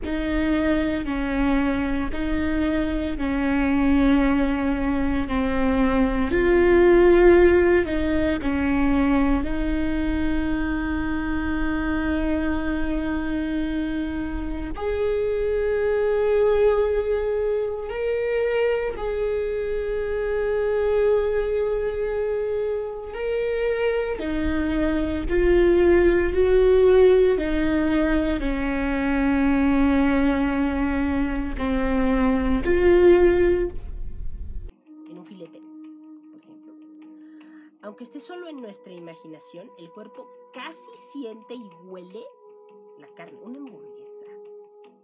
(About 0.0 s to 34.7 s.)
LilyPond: \new Staff \with { instrumentName = "viola" } { \time 4/4 \tempo 4 = 57 dis'4 cis'4 dis'4 cis'4~ | cis'4 c'4 f'4. dis'8 | cis'4 dis'2.~ | dis'2 gis'2~ |
gis'4 ais'4 gis'2~ | gis'2 ais'4 dis'4 | f'4 fis'4 dis'4 cis'4~ | cis'2 c'4 f'4 | }